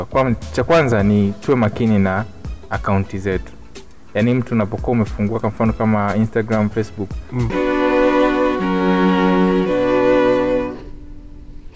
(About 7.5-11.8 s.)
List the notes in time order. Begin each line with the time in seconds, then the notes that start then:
7.50 B3 D4 F#4 B4
8.58 F#3 C#4 A#4
9.65 B2 D4 B4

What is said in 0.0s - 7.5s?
Kwa, cha kwanza ni tuwe makini na akaunti zetu. Yaani mtu unapokuwa umefungua kwa mfano kama instagram facebook Mm.